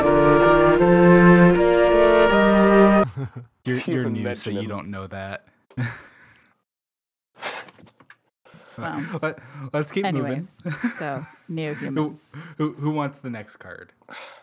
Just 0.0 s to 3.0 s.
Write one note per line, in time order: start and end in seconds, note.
0.00 0.40 D3
0.00 2.27 F4
0.00 0.79 A#4
0.00 0.76 D5
0.45 0.79 D#3
0.79 1.55 F3
0.79 1.53 A4
0.79 1.55 C5
1.53 1.91 A#3
1.53 3.03 A#4
1.53 2.31 D5
1.91 2.29 A3
2.27 3.03 G3
2.27 3.03 G4
2.27 3.03 D#5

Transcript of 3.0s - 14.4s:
You're, you're new, so mention you don't know that. Well, Let, us keep anyway. moving. So, neo humans. who, who wants the next card?